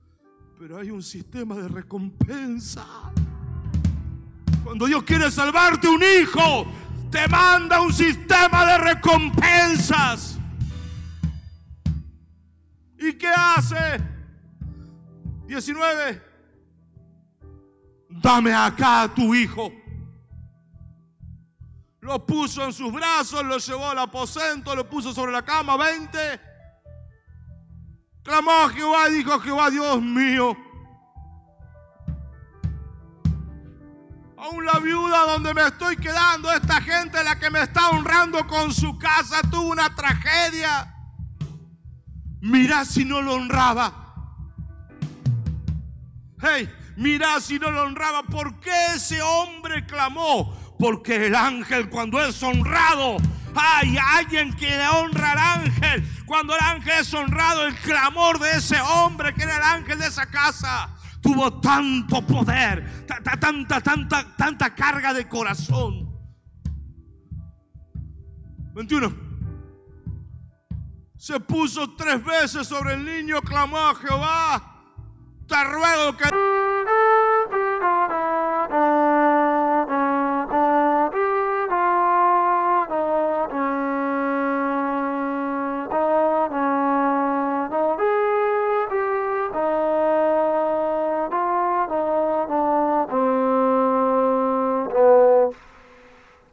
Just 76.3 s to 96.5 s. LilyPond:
\new Staff \with { instrumentName = "trombone" } { \time 4/4 \tempo 4 = 100 g'4 a'4 g'8 f'8 e'4 | d'2 cis'4 d'4 | g'4 f'2 dis'4 | cis'1 |
dis'4 cis'2 dis'8 gis'8~ | gis'4 g'4 dis'2~ | dis'4 f'4 dis'4 d'4 | c'2. b4 | }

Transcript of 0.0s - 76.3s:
Pero hay un sistema de recompensa. Cuando Dios quiere salvarte un hijo, te manda un sistema de recompensas. ¿Y qué hace? 19. Dame acá a tu hijo. Lo puso en sus brazos, lo llevó al aposento, lo puso sobre la cama. 20. Clamó a Jehová y dijo Jehová, Dios mío. Aún la viuda donde me estoy quedando, esta gente la que me está honrando con su casa, tuvo una tragedia. Mira si no lo honraba. Hey, mira si no lo honraba. ¿Por qué ese hombre clamó? Porque el ángel cuando es honrado, hay alguien que le honra al ángel. Cuando el ángel es honrado, el clamor de ese hombre que era el ángel de esa casa tuvo tanto poder, tanta, tanta, tanta carga de corazón. 21. Se puso tres veces sobre el niño, clamó a Jehová te ruego que